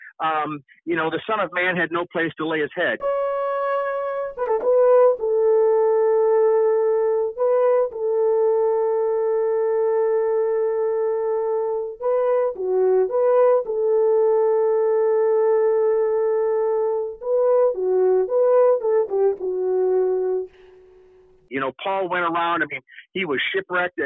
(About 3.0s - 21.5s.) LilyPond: \new Staff \with { instrumentName = "horn" } { \time 4/4 \tempo 4 = 110 cis''2~ cis''8 b'16 a'16 b'4 | a'1 | b'4 a'2.~ | a'1~ |
a'8 b'4 fis'4 b'4 a'8~ | a'1~ | a'2 b'4 fis'4 | b'4 a'8 g'8 fis'2 | }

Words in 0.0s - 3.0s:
Um, you know, the Son of Man had no place to lay his head.